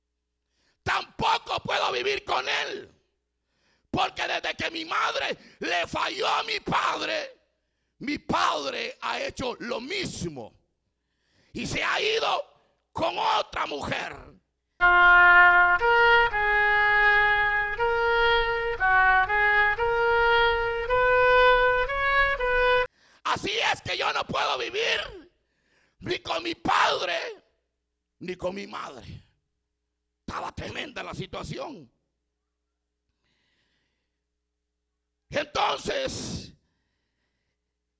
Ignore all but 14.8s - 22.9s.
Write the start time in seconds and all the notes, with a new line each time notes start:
14.80 F4
15.80 A#4
16.31 G#4
17.78 A#4
18.79 F#4
19.27 G#4
19.77 A#4
20.88 B4
21.87 C#5
22.39 B4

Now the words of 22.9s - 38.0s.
Así es que yo no puedo vivir ni con mi padre ni con mi madre. Estaba tremenda la situación. Entonces,